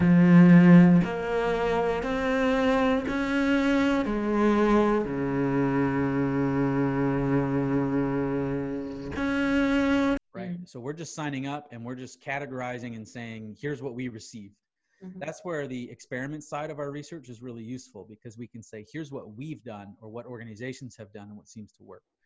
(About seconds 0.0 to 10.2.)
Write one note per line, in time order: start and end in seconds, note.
0.00 1.01 F3
1.04 2.02 A#3
2.02 3.04 C4
3.07 4.04 C#4
4.04 5.04 G#3
5.04 9.11 C#3
9.15 10.17 C#4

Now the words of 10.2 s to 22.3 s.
right? Mm. So we're just signing up and we're just categorizing and saying, here's what we received. Mm-hmm. That's where the experiment side of our research is really useful because we can say, here's what we've done or what organizations have done and what seems to work.